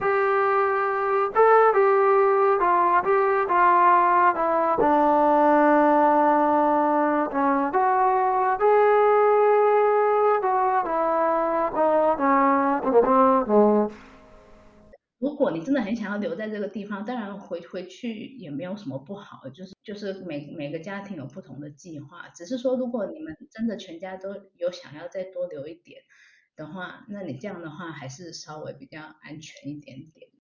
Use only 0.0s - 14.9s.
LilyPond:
\new Staff \with { instrumentName = "trombone" } { \time 4/4 \tempo 4 = 138 g'2. a'4 | g'2 f'4 g'4 | f'2 e'4 d'4~ | d'1~ |
d'8. cis'4 fis'2 gis'16~ | gis'1 | fis'4 e'2 dis'4 | cis'4. c'16 ais16 c'4 gis4 | }